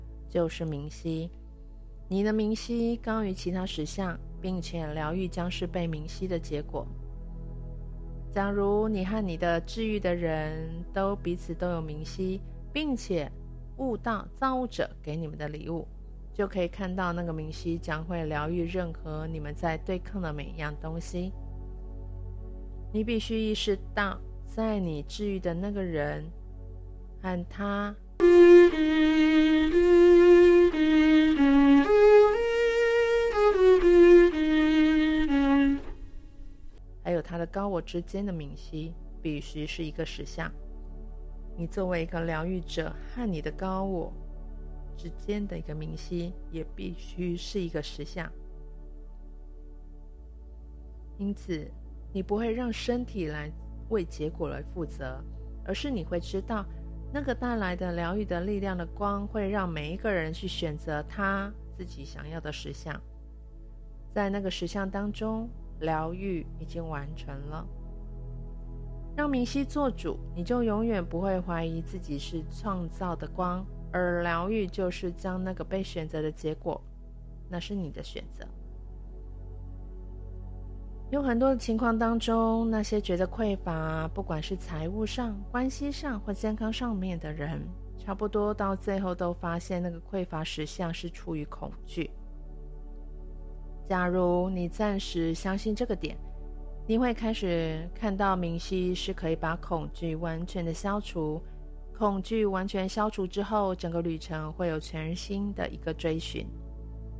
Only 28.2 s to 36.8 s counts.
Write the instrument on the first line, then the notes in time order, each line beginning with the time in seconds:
viola
28.20 F4
28.72 D#4
29.71 F4
30.73 D#4
31.36 C#4
31.84 G#4
32.33 A#4
33.32 G#4
33.54 F#4
33.81 F4
34.31 D#4
35.28 C#4